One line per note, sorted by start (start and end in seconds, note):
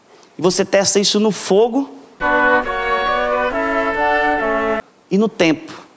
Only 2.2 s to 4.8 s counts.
2.20 2.63 B3
2.20 2.64 D4
2.20 2.63 F#4
2.20 2.63 B4
2.63 3.07 A#3
2.63 3.51 F#4
2.63 3.06 C#5
2.63 3.30 C#5
3.06 3.50 B3
3.06 3.50 D5
3.30 3.52 B4
3.50 3.94 C#4
3.50 3.95 E4
3.50 4.80 A4
3.50 3.94 E5
3.94 4.38 D4
3.94 4.39 D4
3.94 4.39 F#5
4.39 4.80 A3
4.39 4.80 C#4
4.39 4.80 E5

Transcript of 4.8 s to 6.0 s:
e no tempo.